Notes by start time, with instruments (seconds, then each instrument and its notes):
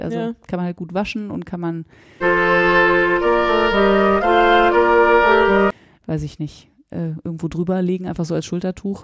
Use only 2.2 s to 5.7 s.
2.20 bassoon F3, clarinet F4, oboe A4, flute C5
3.20 bassoon A#3, oboe A#4, flute D5
3.47 bassoon A3
3.70 bassoon G3, clarinet G4, flute D#5
4.21 bassoon A3, clarinet F4, oboe C5, flute F5
4.70 bassoon A#3, oboe A#4, flute D5
5.21 bassoon A3, clarinet G4
5.46 bassoon G3, flute D#5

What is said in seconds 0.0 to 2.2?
Also Ja. kann man halt gut waschen und kann man,